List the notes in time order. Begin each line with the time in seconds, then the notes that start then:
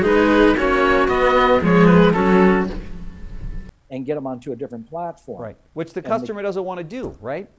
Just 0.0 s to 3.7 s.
0.00 G#3 D#4 G#4 B4
0.56 A#3 C#4 F#4 C#5
1.07 B3 D#5
1.60 F3 G#3 G#4 C#5
1.86 B4
2.13 F#3 C#4 F#4 A4